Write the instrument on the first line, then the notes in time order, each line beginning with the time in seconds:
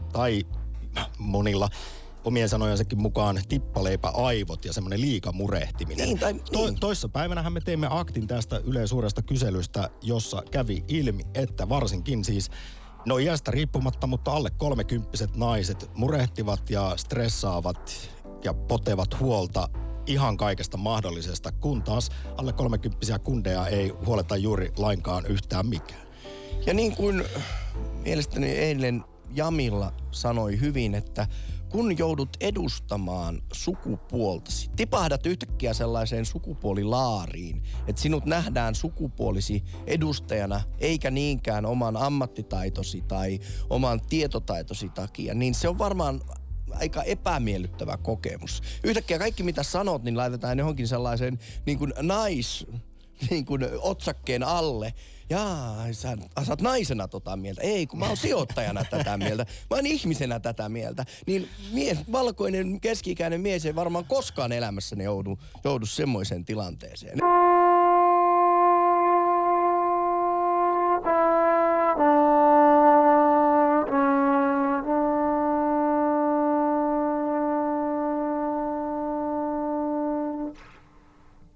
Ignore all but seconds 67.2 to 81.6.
trombone
67.20 F4
71.04 E4
71.96 D4
73.88 C#4
74.83 D4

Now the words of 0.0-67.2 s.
Tai monilla omien sanojensakin mukaan tippaleipä aivot ja semmoinen liikamurehtiminen. Niin, tai, niin. To, toissa päivänähän me teimme aktin tästä Yleen suuresta kyselystä, jossa kävi ilmi, että varsinkin siis No iästä riippumatta, mutta alle kolmekymppiset naiset murehtivat ja stressaavat ja potevat huolta ihan kaikesta mahdollisesta, kun taas alle kolmekymppisiä kundeja ei huoleta juuri lainkaan yhtään mikään. Ja niin kuin mielestäni eilen Jamilla sanoi hyvin, että kun joudut edustamaan sukupuoltasi, tipahdat yhtäkkiä sellaiseen sukupuolilaariin, että sinut nähdään sukupuolisi edustajana, eikä niinkään oman ammattitaitosi tai oman tietotaitosi takia, niin se on varmaan aika epämiellyttävä kokemus. Yhtäkkiä kaikki mitä sanot, niin laitetaan johonkin sellaiseen niin kuin nais, niin kuin otsakkeen alle. Jaa, sä, sä oot naisena tota mieltä. Ei, kun mä oon sijoittajana tätä mieltä. Mä oon ihmisenä tätä mieltä. Niin mies, valkoinen keski-ikäinen mies ei varmaan koskaan elämässäni joudu, joudu semmoiseen tilanteeseen.